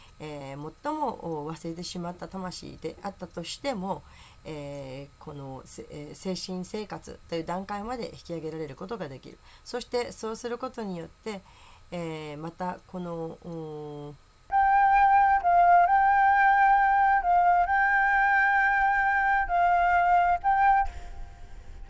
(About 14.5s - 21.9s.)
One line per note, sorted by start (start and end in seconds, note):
14.50 15.41 G5
15.42 15.86 F5
15.86 17.21 G5
17.21 17.66 F5
17.66 19.47 G5
19.47 20.38 F5
20.42 20.88 G5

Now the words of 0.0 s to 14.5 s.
えー最も忘れてしまった魂であったとしても、えーこの、えー精神生活という段階まで引き上げられることができる。そしてそうすることによって、えまたこの